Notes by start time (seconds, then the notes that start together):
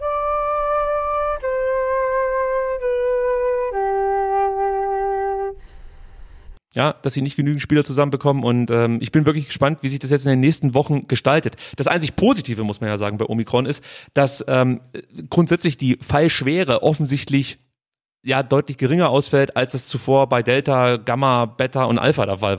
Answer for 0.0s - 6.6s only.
0.00 D5
1.41 C5
2.79 B4
3.71 G4